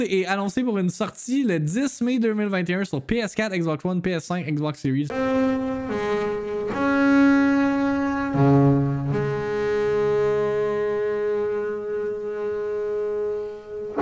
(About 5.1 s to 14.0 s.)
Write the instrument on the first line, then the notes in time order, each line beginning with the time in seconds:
double bass
5.10 C4
5.89 G#3
6.73 C#4
8.34 C#3
9.11 G#3